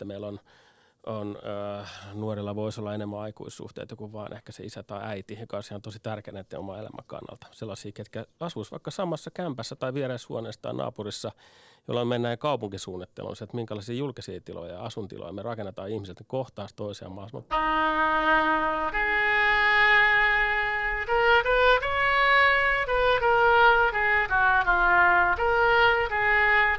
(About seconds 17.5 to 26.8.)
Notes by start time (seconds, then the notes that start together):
17.51 D#4
18.92 G#4
21.07 A#4
21.44 B4
21.81 C#5
22.87 B4
23.20 A#4
23.92 G#4
24.29 F#4
24.65 F4
25.37 A#4
26.10 G#4